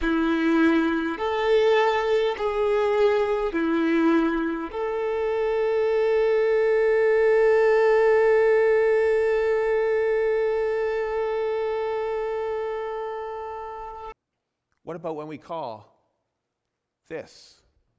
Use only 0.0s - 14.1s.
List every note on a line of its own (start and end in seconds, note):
0.01 1.18 E4
1.18 2.35 A4
2.37 3.52 G#4
3.52 4.70 E4
4.71 14.12 A4